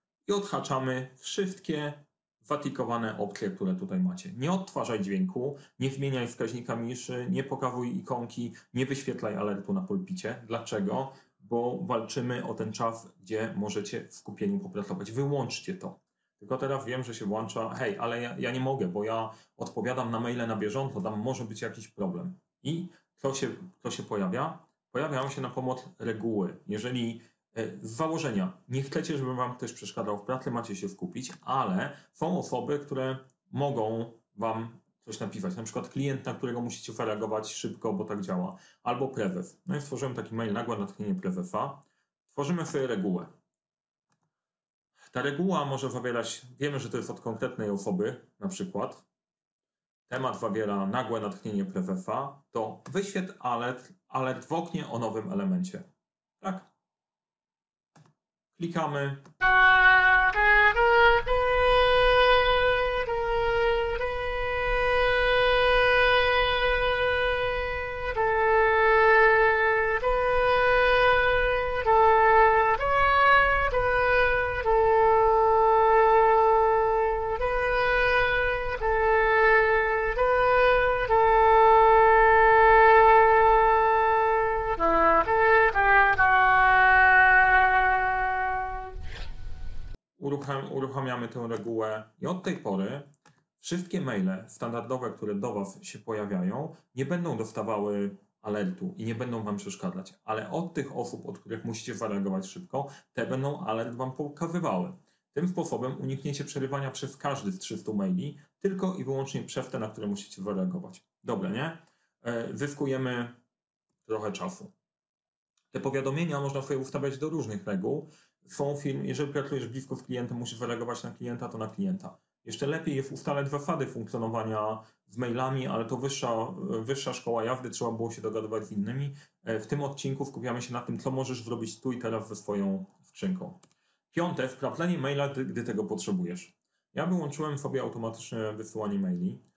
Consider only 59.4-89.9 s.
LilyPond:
\new Staff \with { instrumentName = "oboe" } { \time 4/4 \tempo 4 = 65 fis'4 gis'8 ais'8 b'2 | ais'4 b'2.~ | b'4. a'2 b'8~ | b'4. a'4 cis''4 b'8~ |
b'8 a'2. b'8~ | b'4 a'4. b'4 a'8~ | a'2.~ a'8 e'8 | a'8 g'8 fis'2. | }